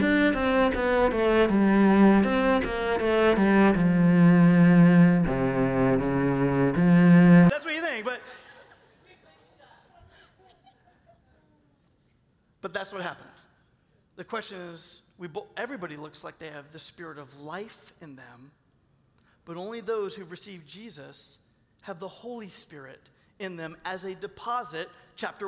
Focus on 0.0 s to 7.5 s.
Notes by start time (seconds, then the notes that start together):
0.00 D4
0.34 C4
0.74 B3
1.11 A3
1.49 G3
2.24 C4
2.64 A#3
2.99 A3
3.36 G3
3.74 F3
5.26 C3
5.99 C#3
6.76 F3